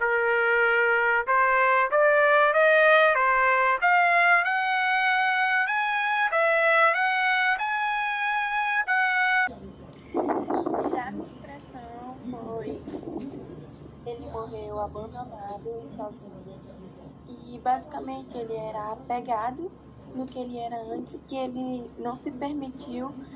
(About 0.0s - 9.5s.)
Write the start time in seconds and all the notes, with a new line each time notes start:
0.00 A#4
1.27 C5
1.90 D5
2.53 D#5
3.15 C5
3.81 F5
4.44 F#5
5.67 G#5
6.31 E5
6.94 F#5
7.58 G#5
8.86 F#5